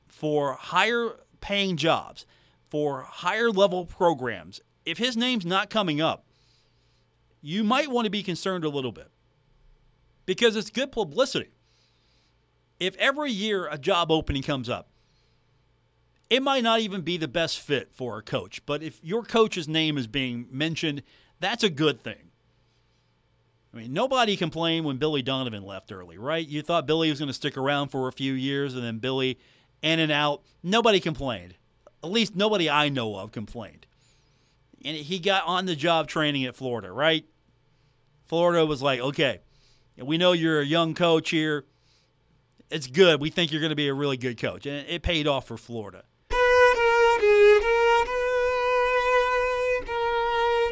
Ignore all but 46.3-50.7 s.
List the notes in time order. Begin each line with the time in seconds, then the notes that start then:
46.31 B4
46.74 A#4
47.19 G#4
47.61 A#4
48.05 B4
49.87 A#4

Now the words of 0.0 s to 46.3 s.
for higher paying jobs, for higher level programs, if his name's not coming up, you might want to be concerned a little bit because it's good publicity. If every year a job opening comes up, it might not even be the best fit for a coach, but if your coach's name is being mentioned, that's a good thing. I mean, nobody complained when Billy Donovan left early, right? You thought Billy was going to stick around for a few years and then Billy in and out. Nobody complained. At least nobody I know of complained. And he got on the job training at Florida, right? Florida was like, okay, we know you're a young coach here. It's good. We think you're going to be a really good coach. And it paid off for Florida.